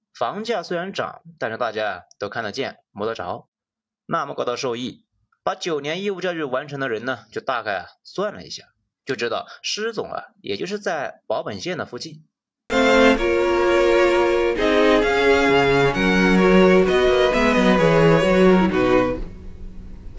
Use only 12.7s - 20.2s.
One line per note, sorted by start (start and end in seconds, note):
12.70 13.16 A3
12.70 13.16 C4
12.70 13.17 C5
12.70 13.16 F5
13.16 14.55 A#3
13.16 14.56 F4
13.16 14.55 A#4
13.16 14.55 C#5
14.55 15.02 C4
14.55 15.02 D#4
14.55 15.93 G#4
14.55 15.01 D#5
15.01 16.39 C#4
15.01 15.48 C#4
15.01 15.93 F5
15.49 15.94 C#3
15.93 16.86 F#3
15.93 16.85 A#4
15.93 16.37 F#5
16.37 17.32 F#4
16.37 16.83 C#5
16.85 17.07 B3
16.85 18.46 B4
16.85 17.33 D#5
17.07 17.30 A#3
17.32 17.57 G#3
17.32 17.78 B3
17.32 17.53 E5
17.53 17.80 F#3
17.53 17.76 D#5
17.78 18.23 E3
17.78 18.21 G#4
17.78 18.70 C#5
18.21 18.69 F#3
18.21 18.56 F#4
18.46 18.69 A#4
18.60 18.69 E4
18.69 19.17 B2
18.69 19.15 D#4
18.69 19.17 F#4
18.69 19.18 B4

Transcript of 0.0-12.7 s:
房价虽然涨，但是大家都看得见摸得着。那么高的收益，把九年义务教育完成的人呢，就大概算了一下，就知道施总啊，也就是在保本县的附近。